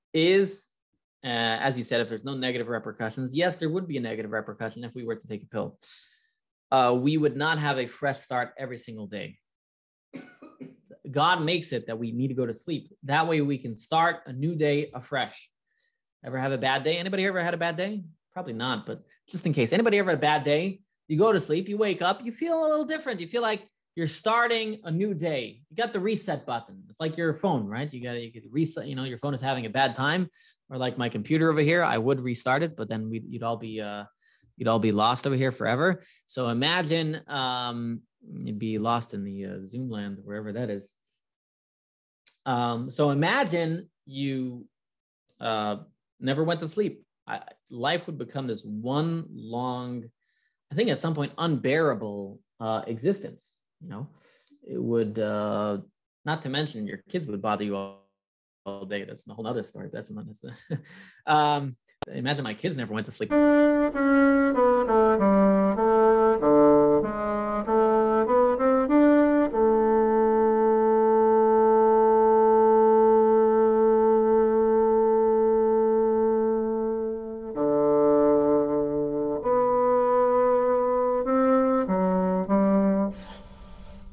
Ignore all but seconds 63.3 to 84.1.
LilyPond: \new Staff \with { instrumentName = "bassoon" } { \time 4/4 \tempo 4 = 97 d'4 cis'4 b8 a8 g4 | a4 d4 gis4 a4 | b8 c'8 d'4 a2~ | a1~ |
a1~ | a2. d4~ | d2 b2~ | b4 c'4 fis4 g4 | }